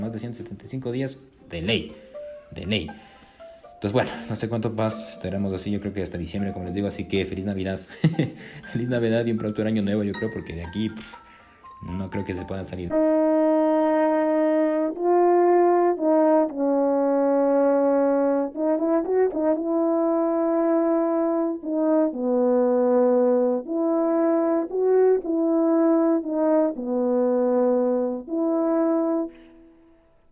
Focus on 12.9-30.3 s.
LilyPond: \new Staff \with { instrumentName = "horn" } { \time 4/4 \tempo 4 = 117 dis'1 | f'2 dis'4 cis'4~ | cis'2. dis'8 e'8 | fis'8 dis'8 e'2.~ |
e'4 dis'4 b2~ | b4 e'2 fis'4 | e'2 dis'4 b4~ | b2 e'2 | }